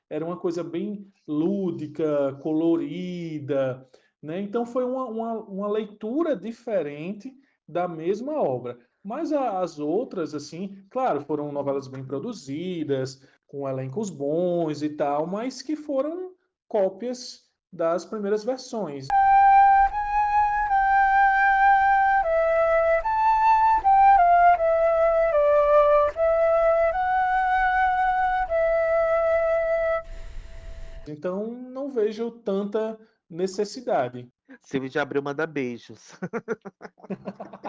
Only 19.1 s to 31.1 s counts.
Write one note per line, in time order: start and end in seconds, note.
19.10 19.88 G5
19.90 20.68 G#5
20.68 22.23 G5
22.23 23.01 E5
23.03 23.81 A5
23.83 24.17 G5
24.17 24.56 F5
24.57 25.32 E5
25.32 26.10 D5
26.15 26.91 E5
26.91 28.47 F#5
28.48 30.03 E5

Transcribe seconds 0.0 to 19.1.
Era uma coisa bem lúdica, colorida, né? Então foi uma, uma, uma leitura diferente da mesma obra. Mas a- as outras, assim, claro, foram novelas bem produzidas, com elencos bons e tal, mas que foram cópias das primeiras versões.